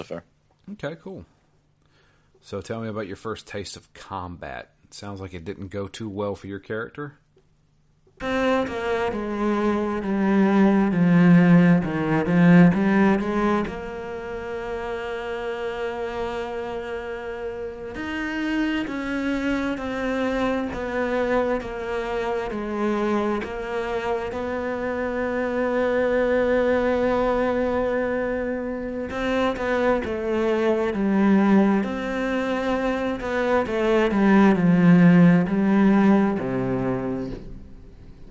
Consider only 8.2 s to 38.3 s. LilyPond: \new Staff \with { instrumentName = "cello" } { \time 4/4 \tempo 4 = 66 c'8 ais8 gis4 g4 f4 | dis8 f8 g8 gis8 ais2~ | ais2~ ais8. dis'4 cis'16~ | cis'8. c'4 b4 ais4 gis16~ |
gis8. ais4 b2~ b16~ | b2. c'8 b8 | a4 g4 c'4. b8 | a8 g8 f4 g4 c4 | }